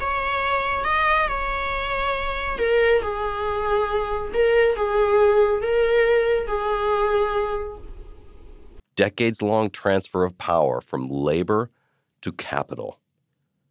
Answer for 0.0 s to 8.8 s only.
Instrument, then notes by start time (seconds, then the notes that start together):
viola
0.00 C#5
0.84 D#5
1.28 C#5
2.58 A#4
3.02 G#4
4.33 A#4
4.75 G#4
5.61 A#4
6.47 G#4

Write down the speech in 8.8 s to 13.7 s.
decades long transfer of power from labor to capital.